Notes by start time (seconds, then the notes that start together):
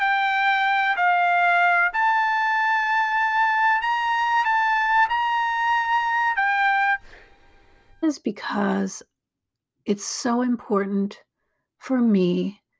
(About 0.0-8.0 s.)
0.00 G5
0.96 F5
1.93 A5
3.81 A#5
4.44 A5
5.09 A#5
6.36 G5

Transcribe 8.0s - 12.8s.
is because it's so important for me